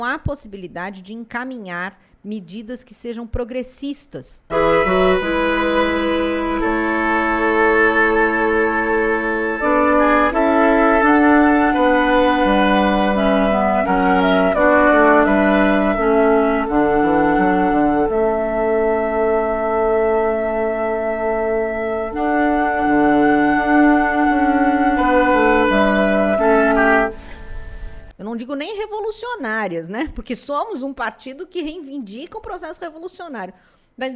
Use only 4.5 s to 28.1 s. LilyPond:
<<
  \new Staff \with { instrumentName = "flute" } { \time 4/4 \tempo 4 = 85 e''4 b'2 cis''4~ | cis''2.~ cis''16 d''8.~ | d''16 e''4 fis''2~ fis''8.~ | fis''16 e''4 fis''8 e''8 d''4 e''8.~ |
e''4~ e''16 fis''2 e''8.~ | e''1~ | e''4 fis''2.~ | fis''2 e''2 | }
  \new Staff \with { instrumentName = "oboe" } { \time 4/4 b'2. a'4~ | a'2.~ a'8. gis'16~ | gis'16 a'2 b'4.~ b'16~ | b'4~ b'16 ais'4 fis'4 b'8.~ |
b'16 a'2.~ a'8.~ | a'1~ | a'1~ | a'4 b'2 a'8 g'8 | }
  \new Staff \with { instrumentName = "clarinet" } { \time 4/4 gis'8 fis'8 e'2.~ | e'2.~ e'16 d'8.~ | d'16 e'4 d'2~ d'8.~ | d'16 cis'8 b8 cis'4 d'4.~ d'16~ |
d'16 cis'4 d'2 cis'8.~ | cis'1~ | cis'4 d'2.~ | d'2. cis'4 | }
  \new Staff \with { instrumentName = "bassoon" } { \time 4/4 e8 fis8 gis2 a4~ | a2.~ a16 b8.~ | b16 cis'4 d'4 b4 g8.~ | g4~ g16 fis4 b8 a8 g8.~ |
g16 a4 d8 e8 fis8 d8 a8.~ | a1~ | a4 d'4 d4 d'4 | cis'4 b8 a8 g4 a4 | }
>>